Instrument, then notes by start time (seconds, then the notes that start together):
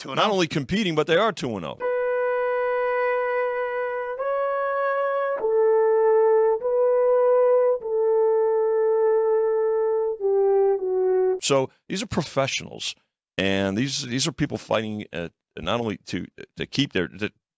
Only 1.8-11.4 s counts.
horn
1.80 B4
4.18 C#5
5.40 A4
6.60 B4
7.81 A4
10.19 G4
10.77 F#4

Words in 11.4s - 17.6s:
So these are professionals, and these these are people fighting uh, not only to to keep their to,